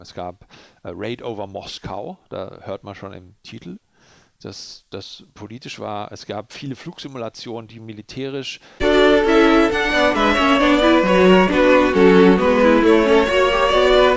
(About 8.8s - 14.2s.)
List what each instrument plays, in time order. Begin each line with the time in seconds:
8.80 cello D4, viola F#4, violin A4 D5
9.24 cello C#4, viola E4, violin E5
9.71 viola D4, cello D4, violin F#5
9.90 cello B3, violin D5
10.14 cello G#3, violin B4 E5
10.33 cello A#3, viola C#4, violin C#5
10.59 cello B3, viola D4, violin D5
10.81 viola E4, violin B4
11.02 cello F#3, viola F#4, violin C#5
11.27 violin A#4
11.47 cello B3, viola D4, violin F#4 B4
11.92 cello F#3, viola C#4, violin A4
12.36 cello G#3, viola B3, violin B4
12.63 violin E4
12.82 viola A3, cello A3, violin C#5
13.03 viola C#4, violin A4
13.26 cello A#3, viola F#4, violin C#5
13.51 viola G4
13.68 cello B3, viola F#4, violin D5
13.95 violin B4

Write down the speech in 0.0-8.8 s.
es gab äh, Raid over Moskau, da hört man schon im Titel, dass das politisch war. Es gab viele Flugsimulationen, die militärisch